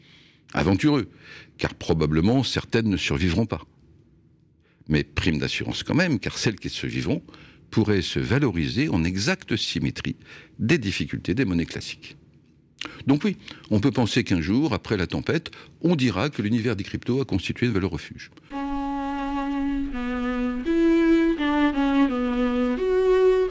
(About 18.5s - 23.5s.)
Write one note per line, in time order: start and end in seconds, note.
18.51 19.93 C#4
19.93 20.64 B3
20.65 21.37 E4
21.38 21.73 D4
21.73 22.08 C#4
22.08 22.77 B3
22.77 23.48 F#4